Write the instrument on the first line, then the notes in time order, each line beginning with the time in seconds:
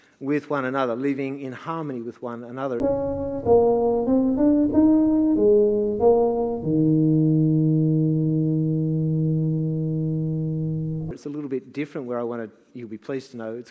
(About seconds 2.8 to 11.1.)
tuba
2.80 C#4
3.45 A#3
4.06 C4
4.37 D4
4.73 D#4
5.35 G#3
5.99 A#3
6.62 D#3